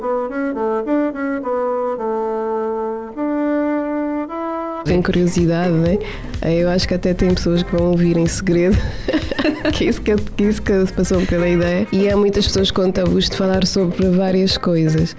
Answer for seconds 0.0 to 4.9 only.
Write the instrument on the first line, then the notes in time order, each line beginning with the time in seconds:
bassoon
0.00 B3
0.28 C#4
0.54 A3
0.85 D4
1.12 C#4
1.42 B3
1.97 A3
3.15 D4
4.28 E4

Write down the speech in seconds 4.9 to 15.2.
têm curiosidade, né? Eu acho que até tem pessoas que vão ouvir em segredo. que isso que, que isso que se passou pela ideia. E há muitas pessoas com tabus de falar sobre várias coisas.